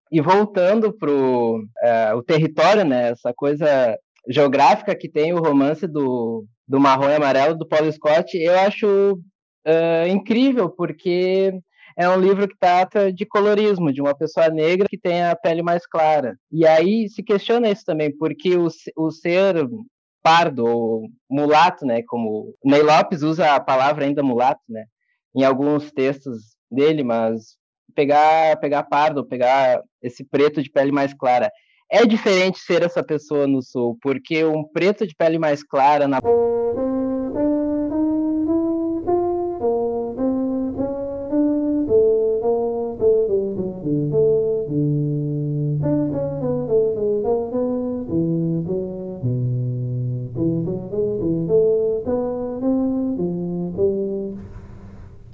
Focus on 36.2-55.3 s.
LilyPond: \new Staff \with { instrumentName = "tuba" } { \time 4/4 \tempo 4 = 106 ais4 c'4 d'4 dis'4 | e'4 f'4 ais4 c'4 | cis'4 d'4 a4 ais4 | a8 g8 fis8 d8 a4 d4~ |
d4 d'8 cis'8 b8 a8 gis8 ais8 | b4 e4 fis4 b,4~ | b,4 e8 fis8 gis8 e8 a4 | b4 c'4 f4 g4 | }